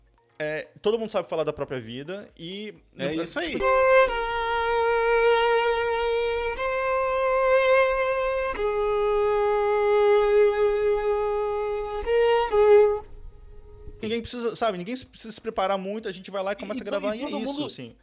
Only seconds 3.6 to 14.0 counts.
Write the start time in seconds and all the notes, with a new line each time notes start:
3.60 C5
4.08 A#4
6.56 C5
8.56 G#4
12.04 A#4
12.50 G#4